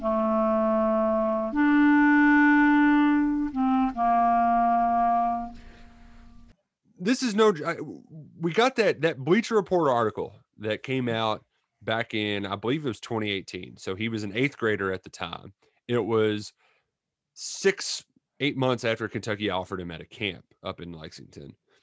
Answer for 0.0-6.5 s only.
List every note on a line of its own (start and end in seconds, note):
0.00 1.52 A3
1.52 3.50 D4
3.51 3.91 C4
3.94 5.52 A#3